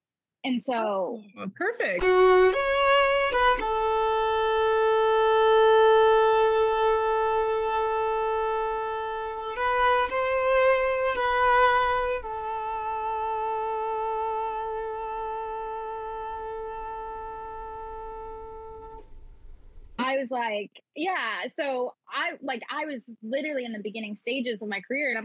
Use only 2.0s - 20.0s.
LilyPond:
\new Staff \with { instrumentName = "violin" } { \time 4/4 \tempo 4 = 113 fis'4 cis''4. b'8 a'4~ | a'1~ | a'1~ | a'2~ a'16 b'4 c''8.~ |
c''4~ c''16 b'2 a'8.~ | a'1~ | a'1~ | a'1 | }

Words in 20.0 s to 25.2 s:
I was like, yeah. So I like I was literally in the beginning stages of my career and I'm